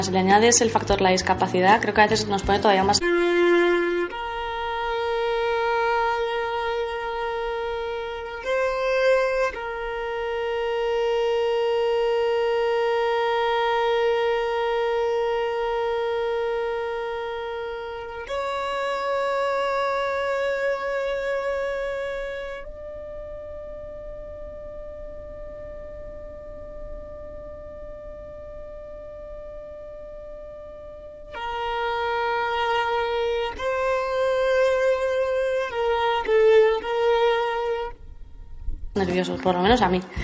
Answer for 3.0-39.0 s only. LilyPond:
\new Staff \with { instrumentName = "violin" } { \time 4/4 \tempo 4 = 55 f'4 ais'2.~ | ais'4 c''4 ais'2~ | ais'1~ | ais'2 cis''2~ |
cis''2 d''2~ | d''1~ | d''2 ais'2 | c''2 ais'8 a'8 ais'4 | }